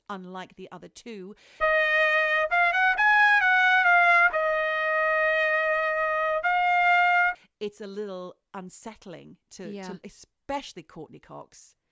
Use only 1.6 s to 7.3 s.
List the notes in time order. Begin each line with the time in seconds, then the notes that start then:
1.60 D#5
2.50 F5
2.73 F#5
2.97 G#5
3.40 F#5
3.84 F5
4.32 D#5
6.43 F5